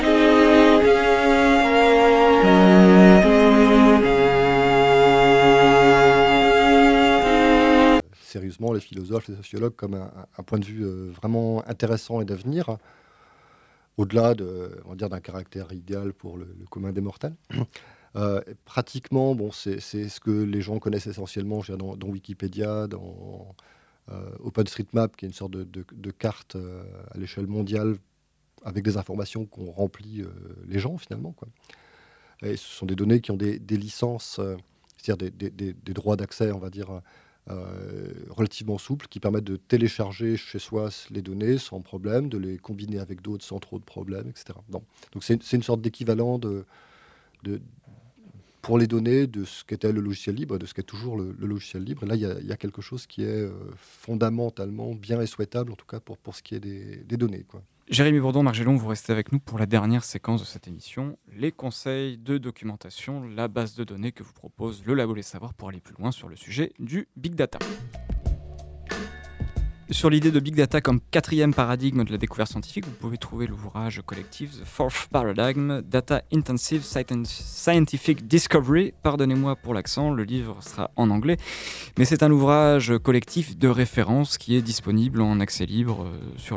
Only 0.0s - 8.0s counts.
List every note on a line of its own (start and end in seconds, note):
0.00 0.81 C4
0.00 0.80 D#4
0.00 1.63 G#4
0.00 0.83 D#5
0.80 3.20 C#4
0.80 1.60 C#4
0.80 2.43 F5
1.60 2.40 A#3
1.60 3.22 A#4
2.42 3.22 F#3
2.42 4.03 D#5
3.21 4.03 G#3
3.21 4.00 C4
3.21 8.00 G#4
4.01 6.42 C#3
4.01 7.21 C#4
4.01 8.00 F5
6.42 7.22 C#4
7.22 8.00 C4
7.22 8.00 D#4